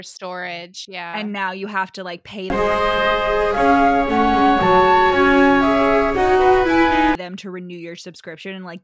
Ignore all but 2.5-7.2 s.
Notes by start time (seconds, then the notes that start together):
2.50 G#3 G#4 C5 D#5
3.52 C#4 C#5 F5
4.07 A3 C#4 F#5
4.33 G#3
4.60 F#3 F#4 A5
5.11 C#4 G#5
5.60 G#4 E5
6.13 D#4 F#4 F#5
6.39 B4
6.64 E4 G#5
6.90 D#4